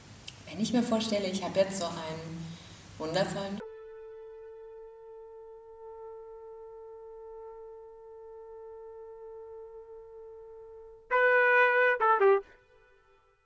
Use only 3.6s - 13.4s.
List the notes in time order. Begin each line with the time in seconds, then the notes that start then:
3.60 A4
11.10 B4
12.00 A4
12.20 G4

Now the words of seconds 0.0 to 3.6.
Wenn ich mir vorstelle, ich habe jetzt so einen wundervollen